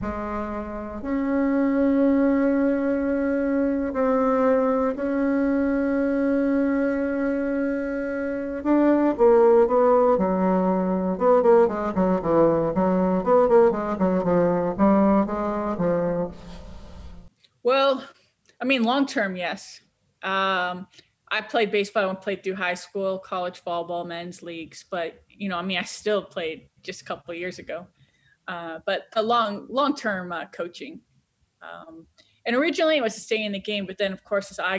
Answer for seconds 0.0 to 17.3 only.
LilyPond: \new Staff \with { instrumentName = "bassoon" } { \time 4/4 \tempo 4 = 118 gis2 cis'2~ | cis'2.~ cis'8. c'16~ | c'4.~ c'16 cis'2~ cis'16~ | cis'1~ |
cis'4 d'4 ais4 b4 | fis2 b8 ais8 gis8 fis8 | e4 fis4 b8 ais8 gis8 fis8 | f4 g4 gis4 f4 | }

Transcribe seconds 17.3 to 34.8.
Well, I mean, long term, yes. Um, I played baseball and played through high school, college fall ball, men's leagues, but you know, I mean, I still played just a couple of years ago. Uh, but the long long term uh, coaching. Um, and originally it was to stay in the game, but then of course as I